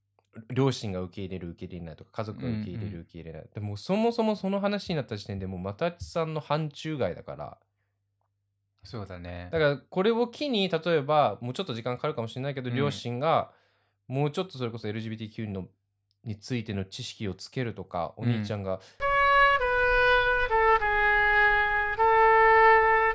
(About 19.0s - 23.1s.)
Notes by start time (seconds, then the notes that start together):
19.00 C#5
19.59 B4
20.49 A4
20.80 G#4
21.98 A4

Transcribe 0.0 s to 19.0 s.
両親が受け入れる受け入れないとか家族が受け入れうんうんる受け入れない、でもそもそもその話になった時点でもう又吉さんの範疇外だから。そうだね。だからこれを機に例えばもうちょっと時間かかるかもしれないけど、うん。両親が もうちょっとそれこそ LGBTQ の についての知識をつけるとかお兄ちゃんが、